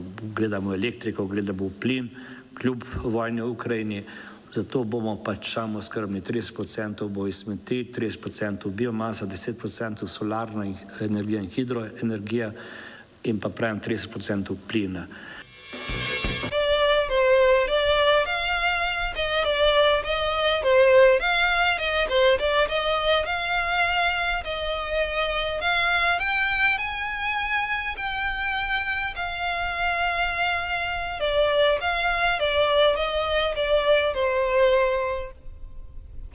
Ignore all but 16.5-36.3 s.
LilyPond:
\new Staff \with { instrumentName = "violin" } { \time 4/4 \tempo 4 = 102 d''4 c''4 d''4 f''4~ | f''8 dis''8 d''4 dis''4 c''4 | f''4 dis''8 c''8 d''8 dis''4 f''8~ | f''4. dis''2 f''8~ |
f''8 g''4 gis''2 g''8~ | g''4. f''2~ f''8~ | f''4 d''4 f''4 d''4 | dis''4 d''4 c''2 | }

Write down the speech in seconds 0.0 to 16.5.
gledamo elektriko, gledamo plin, kljub vojni v Ukrajini. Zato bomo pač samo skrbni 30% bo iz smeti, 30% biomasa, 10% solarna energija in hidroenergija in pa pravim 30% plina.